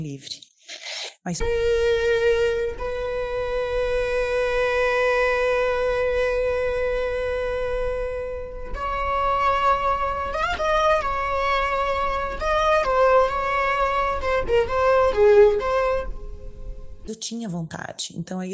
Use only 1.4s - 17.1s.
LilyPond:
\new Staff \with { instrumentName = "viola" } { \time 4/4 \tempo 4 = 131 ais'2. b'4~ | b'1~ | b'1~ | b'1 |
cis''2.~ cis''8 dis''16 f''16 | dis''4 cis''2. | dis''4 c''4 cis''2 | c''8 ais'8 c''4 gis'4 c''4 | }